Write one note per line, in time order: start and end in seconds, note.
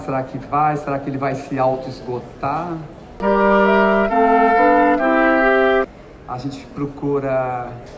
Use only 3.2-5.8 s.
3.20 4.08 G3
3.20 4.09 G4
3.20 4.09 A#4
3.20 3.65 D5
3.65 4.09 E5
4.09 4.54 A3
4.09 4.53 C4
4.09 4.97 A4
4.09 4.96 F5
4.55 4.98 B3
4.55 5.00 D4
4.96 5.85 C4
4.96 5.41 E4
4.96 5.85 G4
4.96 5.84 E5
5.41 5.85 G4